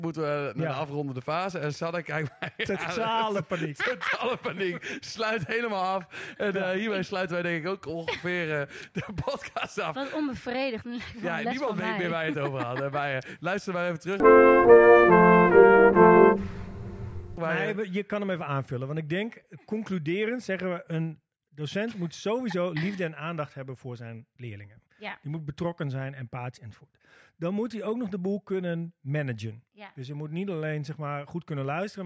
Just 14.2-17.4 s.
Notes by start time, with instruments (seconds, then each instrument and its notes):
14.20 tuba A3, trombone C4, horn F4, trumpet C5
14.64 tuba A#3, trombone A#3, trumpet D5
15.06 tuba F3, trombone A3, trumpet C5
15.50 tuba G3, trombone A#3, trumpet A#4
15.73 horn E4
15.93 tuba F3, trombone A3, horn F4, trumpet C5
16.15 tuba G3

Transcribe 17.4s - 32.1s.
Nee, eh, je kan hem even aanvullen. Want ik denk, concluderend zeggen we... een docent moet sowieso liefde en aandacht hebben voor zijn leerlingen. Ja, Die moet betrokken zijn, empathisch enzovoort. Dan moet hij ook nog de boel kunnen managen. ja, Dus je moet niet alleen zeg maar, goed kunnen luisteren...